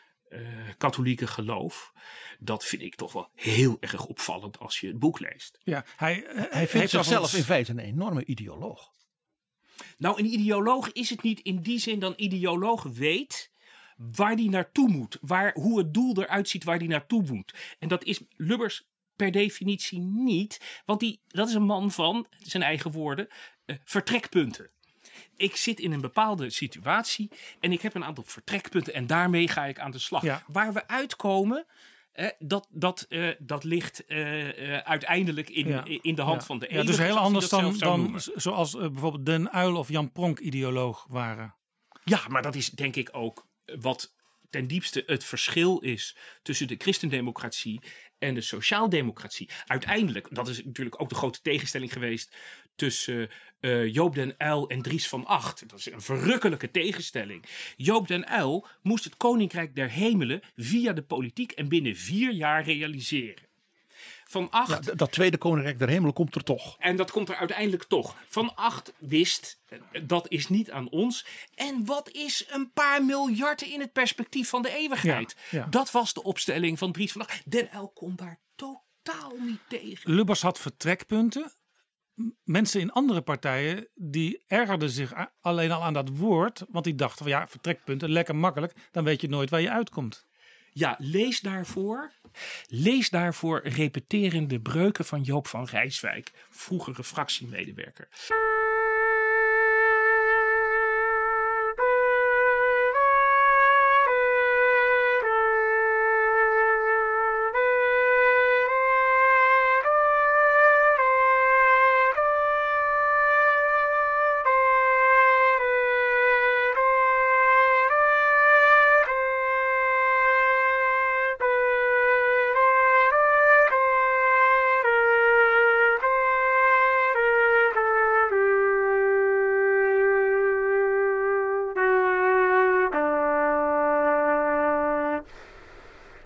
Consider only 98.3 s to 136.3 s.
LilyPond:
\new Staff \with { instrumentName = "trumpet" } { \time 4/4 \tempo 4 = 52 a'2. b'4 | cis''4 b'4 a'2 | b'4 c''4 d''4 c''4 | d''2 c''4 b'4 |
c''4 d''4 c''2 | b'4 c''8 d''8 c''4 ais'4 | c''4 ais'8 a'8 g'2~ | g'4 fis'4 d'2 | }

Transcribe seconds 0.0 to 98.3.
uh, katholieke geloof. Dat vind ik toch wel heel erg opvallend als je het boek leest. Ja, hij, hij vindt zichzelf in feite een enorme ideoloog. Nou, een ideoloog is het niet in die zin dan ideoloog weet waar die naartoe moet. Waar, hoe het doel eruit ziet waar die naartoe moet. En dat is Lubbers per definitie niet. Want die, dat is een man van, zijn eigen woorden, uh, vertrekpunten ik zit in een bepaalde situatie en ik heb een aantal vertrekpunten en daarmee ga ik aan de slag. Waar we uitkomen, eh, dat, dat, uh, dat ligt uh, uiteindelijk in, in de hand van de ene. Ja, dus heel anders dan, dan zoals bijvoorbeeld Den Uil of Jan Pronk ideoloog waren. Ja, maar dat is denk ik ook wat ten diepste het verschil is tussen de christendemocratie en de sociaaldemocratie. Uiteindelijk, dat is natuurlijk ook de grote tegenstelling geweest tussen uh, Joop den Uyl en Dries van Acht. Dat is een verrukkelijke tegenstelling. Joop den Uyl moest het Koninkrijk der Hemelen via de politiek en binnen vier jaar realiseren. Van Acht. dat tweede koninkrijk der hemel komt er toch. En dat komt er uiteindelijk toch. Van Acht wist, dat is niet aan ons. En wat is een paar miljard in het perspectief van de eeuwigheid? Dat was de opstelling van Dries van Acht. Den El kon daar totaal niet tegen. Lubbers had vertrekpunten. Mensen in andere partijen die ergerden zich alleen al aan dat woord. Want die dachten van ja, vertrekpunten, lekker makkelijk. Dan weet je nooit waar je uitkomt. Ja, lees daarvoor. Lees daarvoor repeterende breuken van Joop van Rijswijk, vroegere fractiemedewerker.